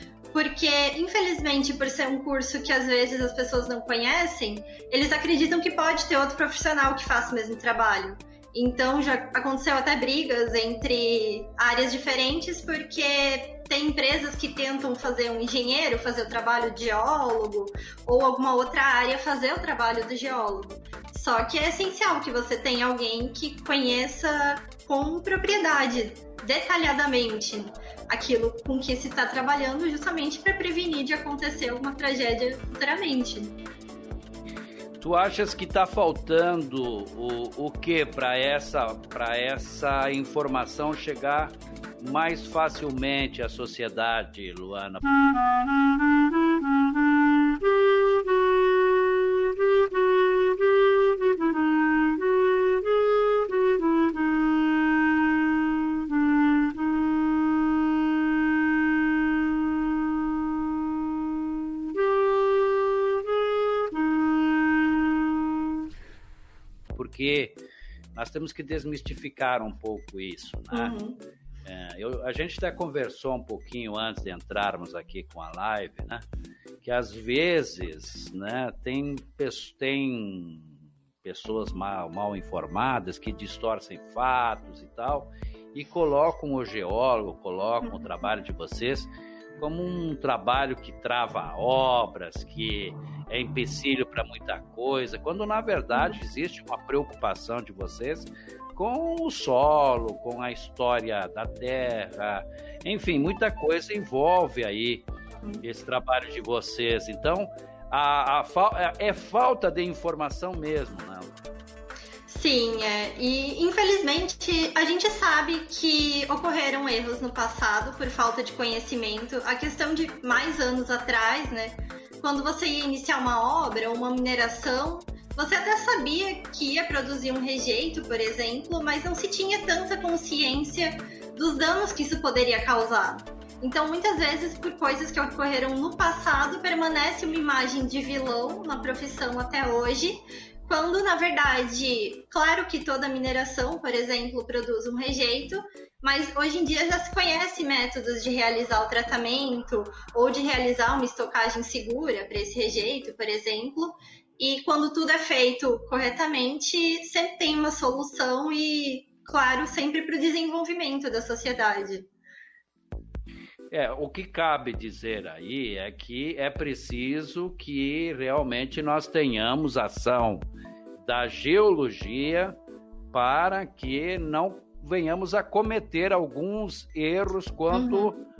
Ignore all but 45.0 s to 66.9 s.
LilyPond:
\new Staff \with { instrumentName = "clarinet" } { \time 4/4 \tempo 4 = 92 cis'8 b8 cis'8 d'8 e'8 cis'8 d'4 | g'4 fis'2 g'8 fis'8~ | fis'8 g'4 fis'16 e'16 dis'4 fis'4 | gis'4 fis'8 e'8 dis'2~ |
dis'4 d'4 dis'2~ | dis'1~ | dis'2 g'2 | gis'4 dis'2. | }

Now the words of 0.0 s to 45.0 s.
porque infelizmente por ser um curso que às vezes as pessoas não conhecem, eles acreditam que pode ter outro profissional que faça o mesmo trabalho. Então já aconteceu até brigas entre áreas diferentes, porque tem empresas que tentam fazer um engenheiro fazer o trabalho de geólogo, ou alguma outra área fazer o trabalho do geólogo. Só que é essencial que você tenha alguém que conheça com propriedade, detalhadamente, aquilo com que se está trabalhando, justamente para prevenir de acontecer alguma tragédia futuramente. Tu achas que está faltando o, o que para essa, essa informação chegar mais facilmente à sociedade, Luana?